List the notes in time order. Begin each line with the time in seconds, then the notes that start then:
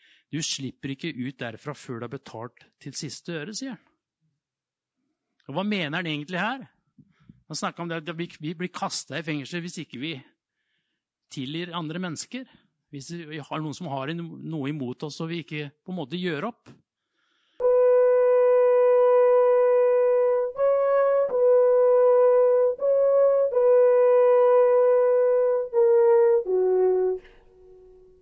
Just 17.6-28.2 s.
17.60 B4
20.55 C#5
21.29 B4
22.79 C#5
23.51 B4
25.72 A#4
26.46 F#4